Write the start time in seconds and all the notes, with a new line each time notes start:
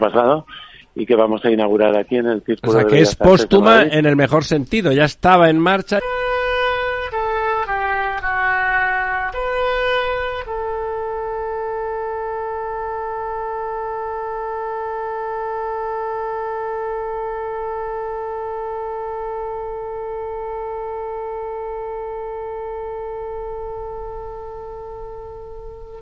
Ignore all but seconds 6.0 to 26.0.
6.00 B4
7.12 A4
7.67 G4
8.21 F#4
9.33 B4
10.46 A4